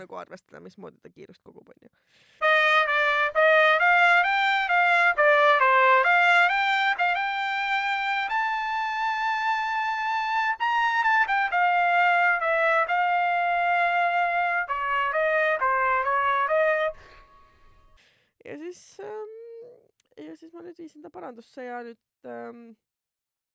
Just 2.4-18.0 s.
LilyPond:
\new Staff \with { instrumentName = "trumpet" } { \time 4/4 \tempo 4 = 132 dis''4 d''4 dis''4 f''4 | g''4 f''4 d''4 c''4 | f''4 g''4 f''8 g''4.~ | g''4 a''2.~ |
a''2 ais''4 a''8 g''8 | f''2 e''4 f''4~ | f''2. cis''4 | dis''4 c''4 cis''4 dis''4 | }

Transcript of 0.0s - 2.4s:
nagu arvestada, mismoodi ta kiirust kogub, onju.